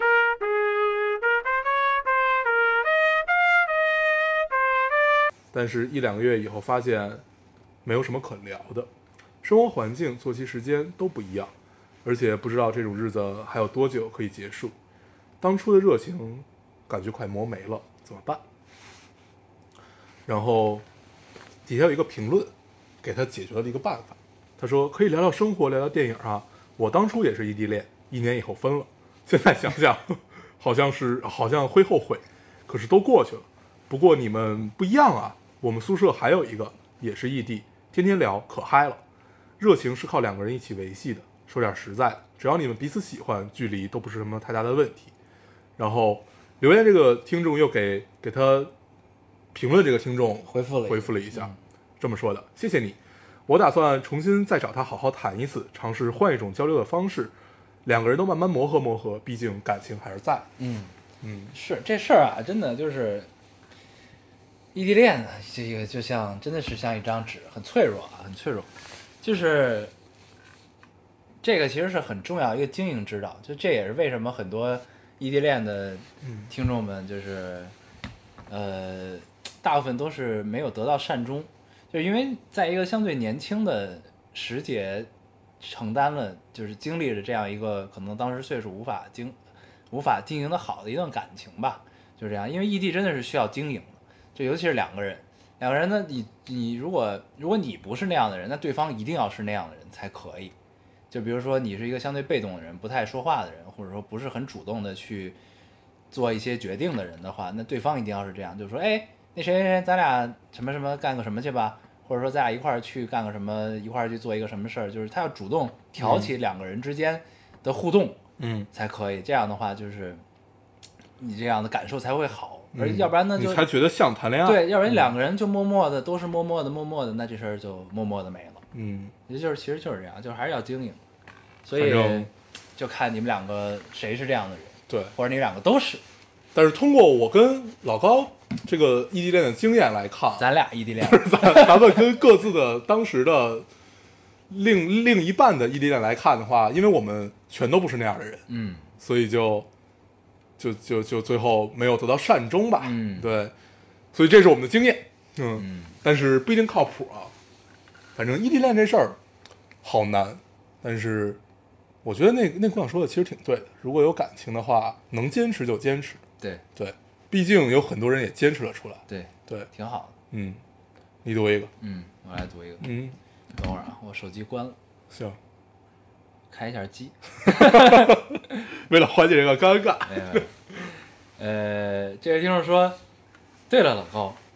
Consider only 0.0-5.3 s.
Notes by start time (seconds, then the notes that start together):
0.00 A#4
0.41 G#4
1.21 A#4
1.44 C5
1.63 C#5
2.05 C5
2.44 A#4
2.84 D#5
3.27 F5
3.67 D#5
4.50 C5
4.90 D5